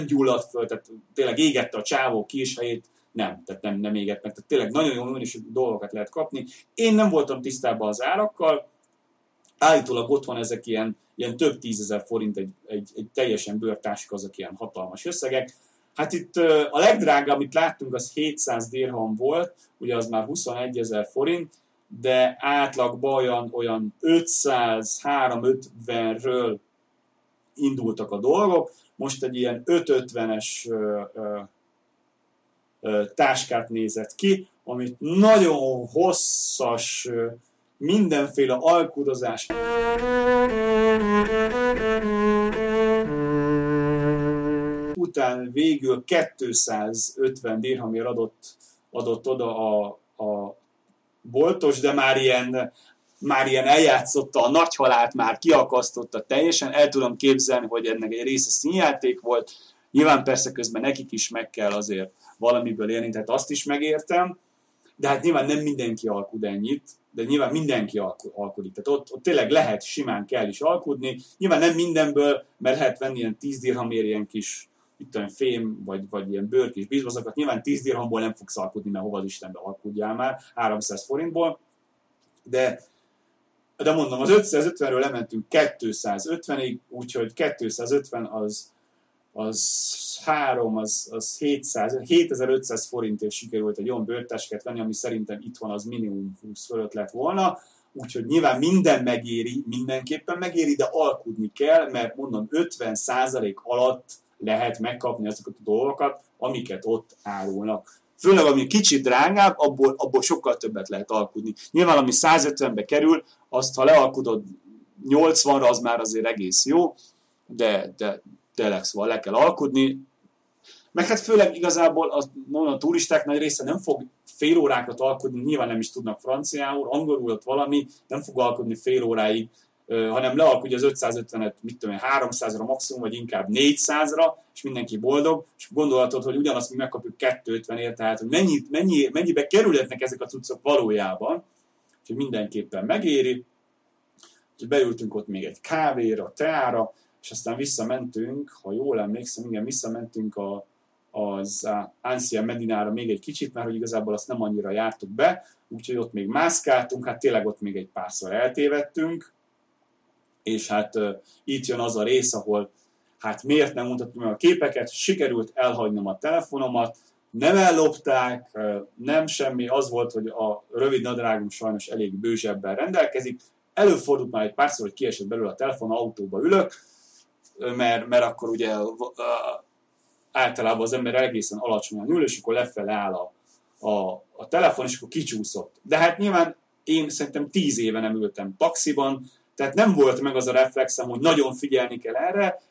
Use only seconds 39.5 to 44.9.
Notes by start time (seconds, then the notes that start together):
39.50 A#3
39.99 B3
40.49 A3
41.00 G#3
41.26 A3
41.50 B3
41.78 A3
42.01 G#3
42.54 A3
43.05 D3